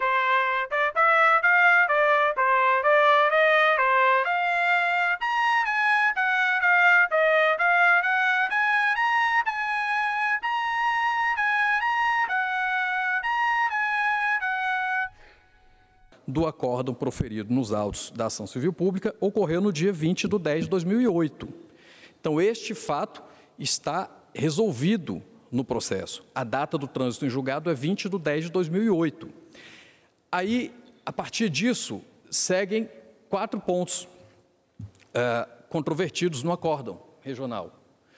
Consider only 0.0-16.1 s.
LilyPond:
\new Staff \with { instrumentName = "trumpet" } { \time 4/4 \tempo 4 = 127 c''4. d''8 e''4 f''4 | d''4 c''4 d''4 dis''4 | c''4 f''2 ais''4 | gis''4 fis''4 f''4 dis''4 |
f''4 fis''4 gis''4 ais''4 | gis''2 ais''2 | gis''4 ais''4 fis''2 | ais''4 gis''4. fis''4. | }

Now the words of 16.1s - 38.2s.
do acórdão proferido nos autos da ação civil pública ocorreu no dia 20 de 10 de 2008. Então, este fato está resolvido no processo. A data do trânsito em julgado é 20 de 10 de 2008. Aí, a partir disso, seguem quatro pontos uh, controvertidos no acórdão regional.